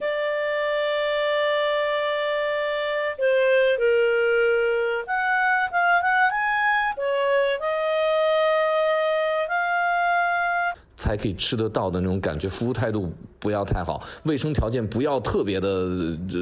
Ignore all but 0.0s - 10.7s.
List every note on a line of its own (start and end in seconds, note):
0.00 3.16 D5
3.18 3.78 C5
3.78 5.04 A#4
5.07 5.70 F#5
5.70 6.01 F5
6.01 6.30 F#5
6.30 6.93 G#5
6.96 7.59 C#5
7.59 9.47 D#5
9.47 10.74 F5